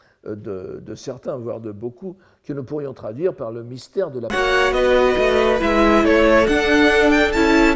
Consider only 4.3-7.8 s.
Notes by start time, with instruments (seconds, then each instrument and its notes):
4.30 cello A#3, viola F#4, violin C#5 F#5
4.72 cello B3, violin B4 D#5
5.18 cello A3
5.59 cello G#3, viola E4, violin E5
6.04 cello A3, violin A4 C#5
6.47 cello D4, viola D4, violin F#5
7.10 violin G5
7.32 cello C#4, viola E4, violin A5